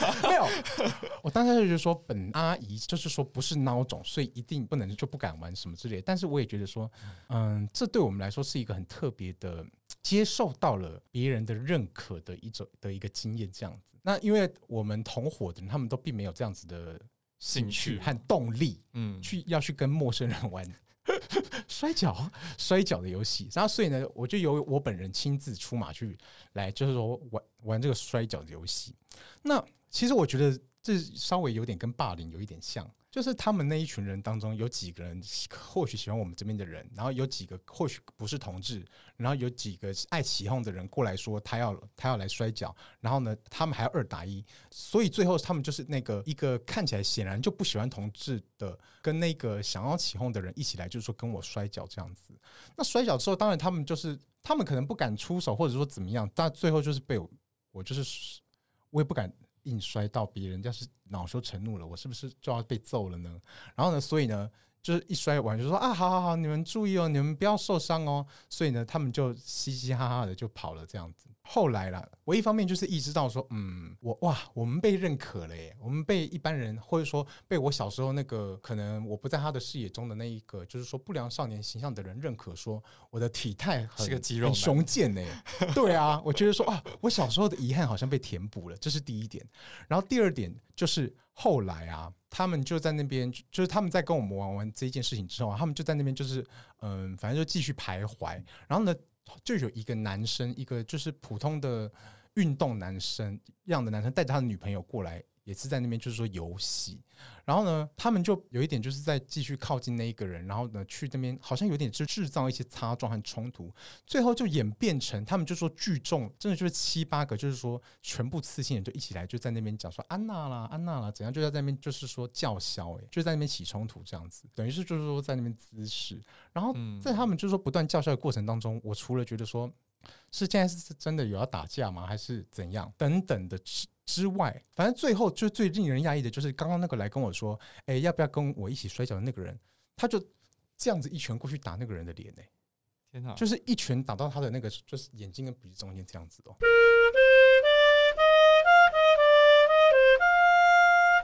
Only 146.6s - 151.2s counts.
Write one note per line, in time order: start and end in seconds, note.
146.61 147.13 A#4
147.14 147.63 C5
147.63 148.14 D5
148.16 148.64 D#5
148.64 148.90 F5
148.91 149.16 D#5
149.16 149.67 D5
149.67 149.91 D#5
149.91 150.17 C5
150.19 151.22 F5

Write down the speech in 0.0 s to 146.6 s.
没有，我当时就觉得说，本阿姨就是说不是孬种，所以一定不能就不敢玩什么之类的。但是我也觉得说，嗯，这对我们来说是一个很特别的，接受到了别人的认可的一种的一个经验，这样子。那因为我们同伙的人，他们都并没有这样子的兴趣和动力，嗯，去要去跟陌生人玩。摔跤，摔跤的游戏，然后所以呢，我就由我本人亲自出马去来，就是说玩玩这个摔跤的游戏。那其实我觉得这稍微有点跟霸凌有一点像。就是他们那一群人当中有几个人或许喜欢我们这边的人，然后有几个或许不是同志，然后有几个爱起哄的人过来说他要他要来摔跤，然后呢，他们还要二打一，所以最后他们就是那个一个看起来显然就不喜欢同志的，跟那个想要起哄的人一起来，就是说跟我摔跤这样子。那摔跤之后，当然他们就是他们可能不敢出手，或者说怎么样，但最后就是被我我就是我也不敢。硬摔到别人，要是恼羞成怒了，我是不是就要被揍了呢？然后呢，所以呢。就是一摔完就说啊，好好好，你们注意哦，你们不要受伤哦。所以呢，他们就嘻嘻哈哈的就跑了这样子。后来啦，我一方面就是意识到说，嗯，我哇，我们被认可了耶，我们被一般人或者说被我小时候那个可能我不在他的视野中的那一个，就是说不良少年形象的人认可，说我的体态是个肌肉很雄健呢。对啊，我觉得说啊，我小时候的遗憾好像被填补了，这是第一点。然后第二点就是后来啊。他们就在那边，就是他们在跟我们玩完这件事情之后，他们就在那边，就是嗯，反正就继续徘徊。然后呢，就有一个男生，一个就是普通的运动男生样的男生，带着他的女朋友过来。也是在那边，就是说游戏，然后呢，他们就有一点就是在继续靠近那一个人，然后呢，去那边好像有点就制造一些擦撞和冲突，最后就演变成他们就说聚众，真的就是七八个，就是说全部刺青人就一起来，就在那边讲说安娜啦，安娜啦，怎样就在那边就是说叫嚣，哎，就在那边起冲突这样子，等于是就是说在那边滋事，然后在他们就是说不断叫嚣的过程当中，我除了觉得说是现在是真的有要打架吗，还是怎样？等等的。之外，反正最后就最令人讶异的就是刚刚那个来跟我说，哎，要不要跟我一起摔跤的那个人，他就这样子一拳过去打那个人的脸，哎，天哪，就是一拳打到他的那个就是眼睛跟鼻子中间这样子哦。